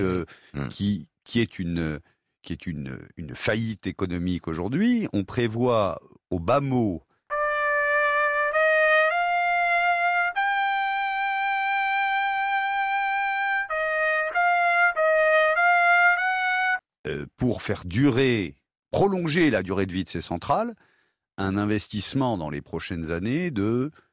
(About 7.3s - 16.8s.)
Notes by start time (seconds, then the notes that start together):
7.30 D5
8.52 D#5
9.10 F5
10.35 G5
13.69 D#5
14.34 F5
14.96 D#5
15.55 F5
16.17 F#5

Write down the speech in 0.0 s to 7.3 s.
euh, Hmm. qui qui est une qui est une une faillite économique aujourd'hui. On prévoit au bas mot